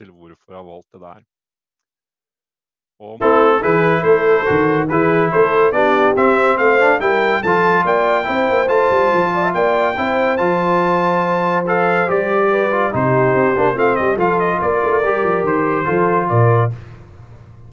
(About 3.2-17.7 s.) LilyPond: <<
  \new Staff \with { instrumentName = "trumpet" } { \time 4/4 \tempo 4 = 142 a'4 b'4 c''2 | b'4 c''4 d''4 e''4 | f''4 g''4 a''4 g''4~ | g''4 a''2 g''4~ |
g''4 a''2. | f''4 d''2 c''4~ | c''4 f''8 dis''8 f''8 dis''8 d''4~ | d''4 c''2 d''4 | }
  \new Staff \with { instrumentName = "horn" } { \time 4/4 e'4 gis'4 a'2 | gis'4 a'4 g'2 | c''4 ais'4 a'4 d''4 | c''2~ c''8 d''16 e''16 d''4 |
c''1~ | c''2 b'4 g'4~ | g'4 f'8 g'8 a'4 ais'4~ | ais'2 a'4 ais'4 | }
  \new Staff \with { instrumentName = "trombone" } { \time 4/4 c'4 e'2 fis'4 | e'2 d'4 c'4~ | c'8 d'8 e'4 f'2 | e'4 f'2. |
e'4 f'2. | a'4 g'4. f'8 dis'4~ | dis'8 d'8 c'4 f'2 | g'2 f'2 | }
  \new Staff \with { instrumentName = "tuba" } { \time 4/4 a4 e4 a4 dis4 | e4 a4 b4 c'4 | a4 g4 f4 ais4 | c'8 ais8 a8 g8 f4 ais4 |
c'4 f2.~ | f4 g2 c4 | c'8 ais8 a8 g8 f4 ais8 a8 | g8 f8 dis4 f4 ais,4 | }
>>